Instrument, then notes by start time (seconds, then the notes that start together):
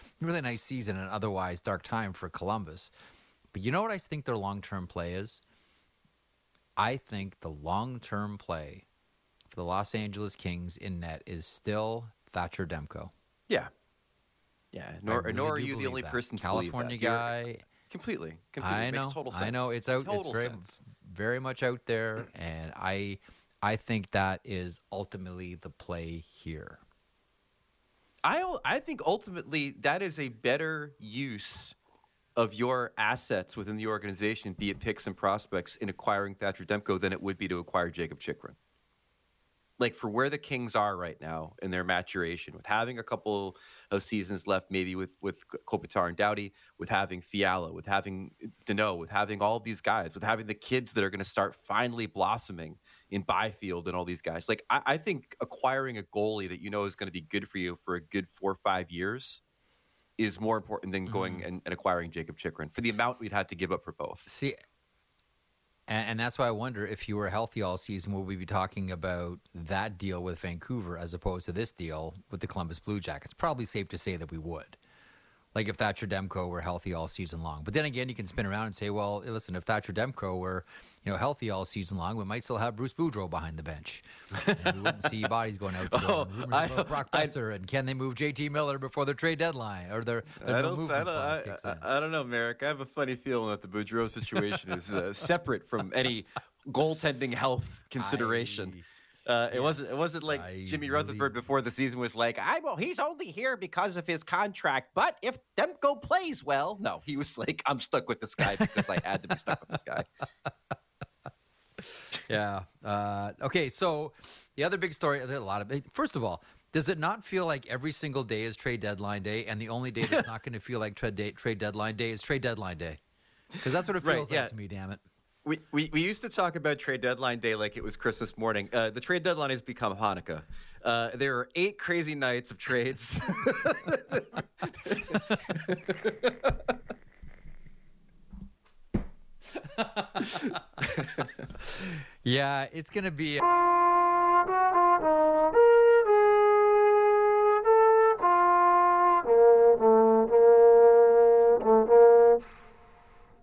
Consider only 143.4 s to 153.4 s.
trombone
143.40 F4
144.46 F#4
144.73 F4
145.00 D#4
145.53 A#4
146.05 G#4
147.63 A4
148.21 F4
149.24 A#3
149.77 A3
150.28 A#3
151.61 A3
151.86 A#3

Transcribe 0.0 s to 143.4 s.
really nice season, and otherwise dark time for Columbus. But you know what I think their long term play is? I think the long term play for the Los Angeles Kings in net is still Thatcher Demko. Yeah. Yeah. Nor, really nor are you the only that. person California guy. Completely. Completely. I know. I know. It's out. Total it's very, sense. very much out there, and I, I think that is ultimately the play here. I I think ultimately that is a better use of your assets within the organization, be it picks and prospects, in acquiring Thatcher Demko than it would be to acquire Jacob Chychrun like for where the Kings are right now in their maturation, with having a couple of seasons left, maybe with with Kopitar and Doughty, with having Fiala, with having Danault, with having all these guys, with having the kids that are going to start finally blossoming in Byfield and all these guys. Like I, I think acquiring a goalie that you know is going to be good for you for a good four or five years is more important than going mm. and, and, acquiring Jakob Chychrun for the amount we'd have to give up for both. See, and, and, that's why I wonder if you were healthy all season, will we be talking about that deal with Vancouver as opposed to this deal with the Columbus Blue Jackets? Probably safe to say that we would like if Thatcher Demko were healthy all season long. But then again, you can spin around and say, well, listen, if Thatcher Demko were, you know, healthy all season long, we might still have Bruce Boudreau behind the bench. And we wouldn't see bodies going out the door. Oh, I, about Brock Boeser and can they move JT Miller before their trade deadline or their, their I don't, movement I don't, I, I, don't know, Marek. I have a funny feeling that the Boudreau situation is uh, separate from any goaltending health consideration. Uh, it yes, wasn't. It wasn't like I Jimmy. Rutherford before the season was like, "I well, he's only here because of his contract, but if Demko plays well, no, he was like, I'm stuck with this guy because I had to be stuck with this guy." yeah. Uh, okay. So the other big story. There's a lot of. First of all, Does it not feel like every single day is trade deadline day, and the only day that's not going to feel like trade day, trade deadline day is trade deadline day? Because that's what it Right, feels yeah. like to me. Damn it. We, we, we used to talk about trade deadline day like it was Christmas morning. Uh, the trade deadline has become Hanukkah. Uh, there are eight crazy nights of trades. Yeah, it's gonna be.